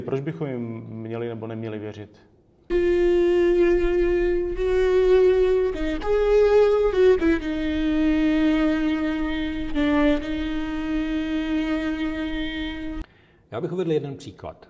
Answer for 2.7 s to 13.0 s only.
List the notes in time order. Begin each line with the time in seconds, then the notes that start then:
2.70 F4
4.56 F#4
5.74 D#4
6.02 G#4
6.92 F#4
7.19 E4
7.40 D#4
9.73 D4
10.21 D#4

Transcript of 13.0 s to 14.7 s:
Já bych uvedl jeden příklad.